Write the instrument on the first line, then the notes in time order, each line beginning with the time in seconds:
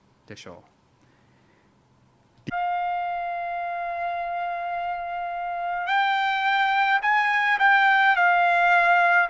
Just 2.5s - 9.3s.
trumpet
2.50 F5
5.87 G5
7.02 G#5
7.59 G5
8.16 F5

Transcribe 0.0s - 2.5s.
でしょう。